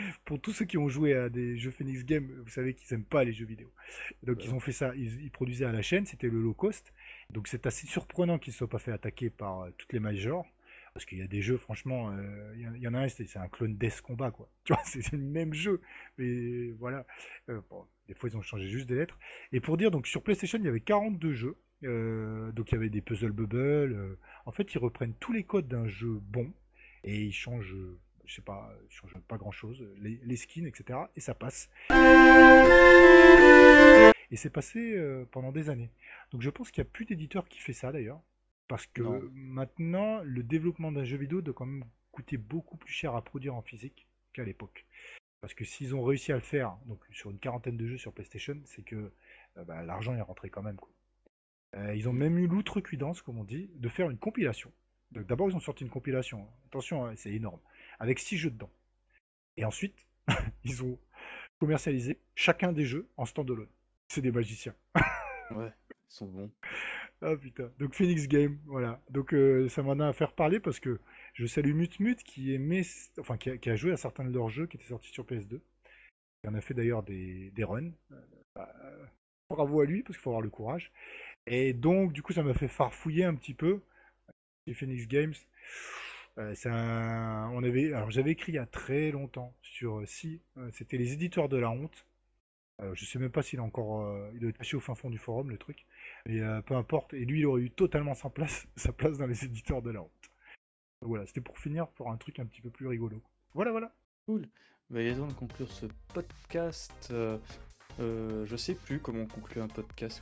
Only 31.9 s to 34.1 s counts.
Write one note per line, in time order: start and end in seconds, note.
31.90 32.64 C4
31.90 32.63 E4
31.90 33.40 C5
31.90 32.64 G5
32.63 33.74 F4
32.63 33.02 F4
32.63 34.12 A5
33.02 33.39 E4
33.40 33.96 D4
33.40 33.75 B4
33.75 34.12 E4
33.75 34.12 C5
33.96 34.12 A3